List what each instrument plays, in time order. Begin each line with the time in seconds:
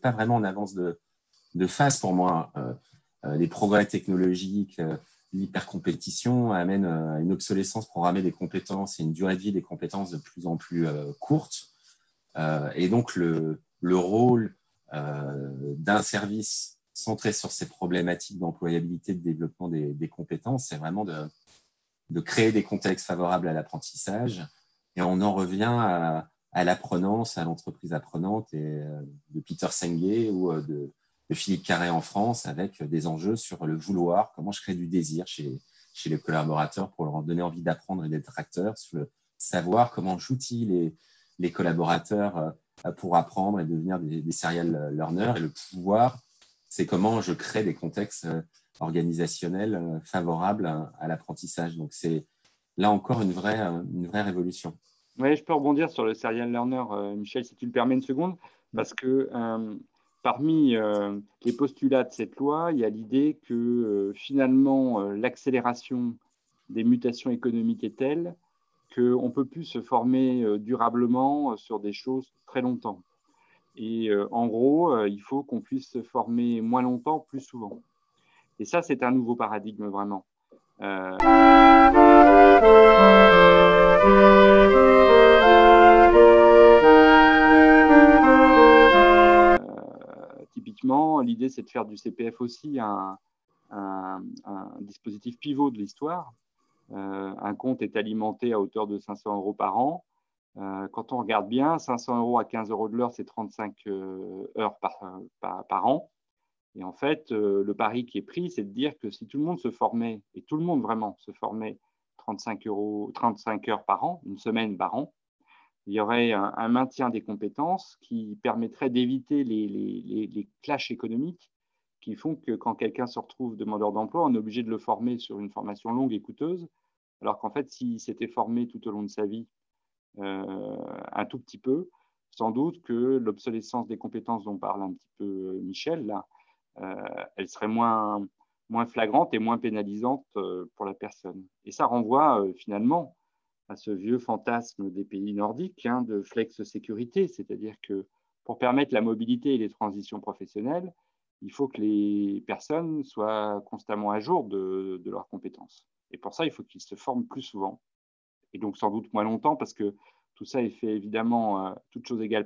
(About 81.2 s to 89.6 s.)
81.20 bassoon C#4, clarinet E4, oboe E5, flute G5
81.90 bassoon D4, clarinet F4, oboe A4, flute F5
82.25 clarinet G4, oboe B4
82.60 bassoon A3, clarinet A4, oboe C5, flute E5
82.97 bassoon G3
83.29 bassoon F3, flute D5
83.98 bassoon G3, clarinet G4, oboe B4
84.69 bassoon C4, oboe C5, flute D#5
85.07 bassoon A#3
85.38 bassoon A3, clarinet F4, flute F5
86.12 bassoon A#3, oboe A#4, flute D5
86.80 bassoon D#3, clarinet D#4, flute G5
87.50 bassoon D#4
87.87 bassoon D4
88.21 bassoon C4, oboe C5
88.54 bassoon A#3
88.89 bassoon G#3, clarinet F4, flute F5